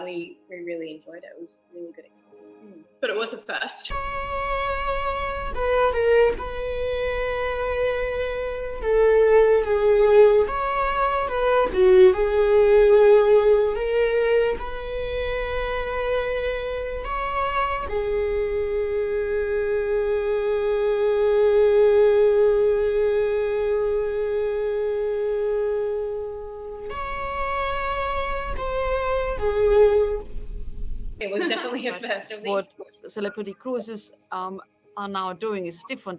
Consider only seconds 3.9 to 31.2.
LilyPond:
\new Staff \with { instrumentName = "viola" } { \time 4/4 \tempo 4 = 73 cis''2 b'8 ais'8 b'4~ | b'2 a'4 gis'4 | cis''4 b'8 fis'8 gis'2 | ais'4 b'2. |
cis''4 gis'2.~ | gis'1~ | gis'1 | cis''2 c''4 gis'4 | }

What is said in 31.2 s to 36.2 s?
It was definitely a first. what Celebrity Cruises um, are now doing is different.